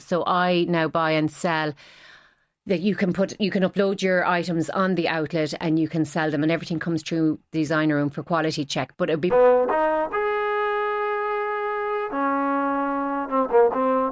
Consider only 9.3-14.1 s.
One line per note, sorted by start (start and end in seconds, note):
9.30 9.68 B3
9.69 10.09 D#4
10.12 12.11 G#4
12.11 13.29 C#4
13.29 13.49 C4
13.50 13.70 A#3
13.73 14.11 C4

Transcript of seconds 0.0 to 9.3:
So I now buy and sell that you can put you can upload your items on the outlet and you can sell them and everything comes through the designer room for quality check but it'll be